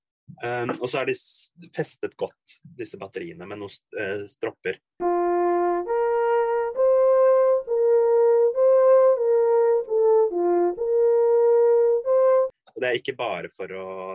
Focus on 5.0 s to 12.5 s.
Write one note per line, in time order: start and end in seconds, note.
5.00 5.86 F4
5.86 6.74 A#4
6.75 7.63 C5
7.67 8.54 A#4
8.54 9.17 C5
9.17 9.83 A#4
9.87 10.30 A4
10.30 10.74 F4
10.77 12.04 A#4
12.04 12.48 C5